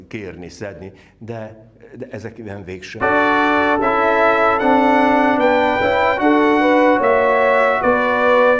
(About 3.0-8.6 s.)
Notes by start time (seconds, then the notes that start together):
3.00 D4 F#4 A4 D5
3.80 C#4 E4 E5
4.59 C4 D4 F#5
5.38 B3 B4 G5
5.81 C#4 E4
6.16 D4 F#4 A4 F#5
6.60 B4
6.97 A#3 C#5 E5
7.81 B3 B4 D5